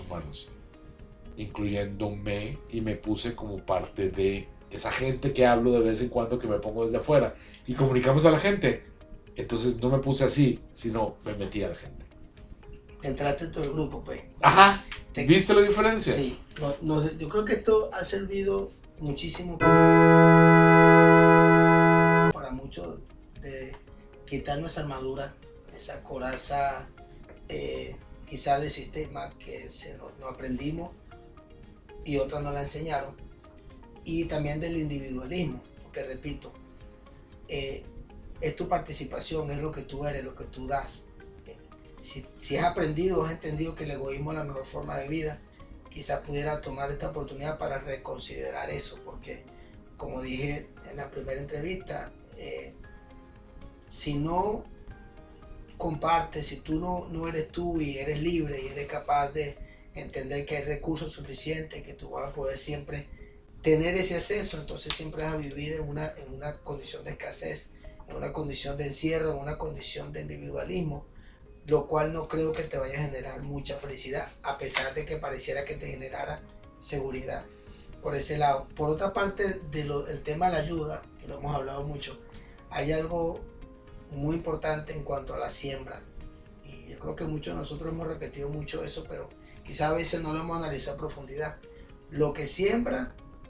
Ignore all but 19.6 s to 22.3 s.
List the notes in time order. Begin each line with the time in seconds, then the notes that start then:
19.60 E3 E4 G#4 B4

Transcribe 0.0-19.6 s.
humanos incluyéndome, y me puse como parte de esa gente que hablo de vez en cuando que me pongo desde afuera y comunicamos a la gente. Entonces no me puse así, sino me metí a la gente. Entraste en todo el grupo, pues. Ajá. ¿Viste la diferencia? Sí. yo creo que esto ha servido muchísimo